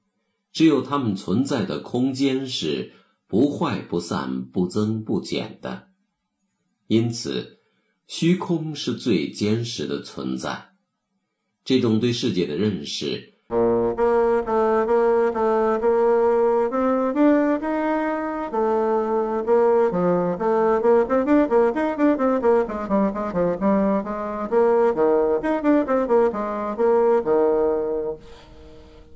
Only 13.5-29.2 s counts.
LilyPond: \new Staff \with { instrumentName = "bassoon" } { \time 4/4 \tempo 4 = 131 ais,4 ais4 a4 ais4 | a4 ais2 c'4 | d'4 dis'2 a4~ | a4 ais4 f4 a4 |
ais8 c'8 d'8 ais8 dis'8 d'8 c'8 ais8 | gis8 g8 gis8 f8 g4 gis4 | ais4 dis4 dis'8 d'8 c'8 ais8 | gis4 ais4 dis2 | }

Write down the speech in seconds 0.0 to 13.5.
只有它们存在的空间是不坏不散、不增不减的。因此，虚空是最坚实的存在。这种对世界的认识，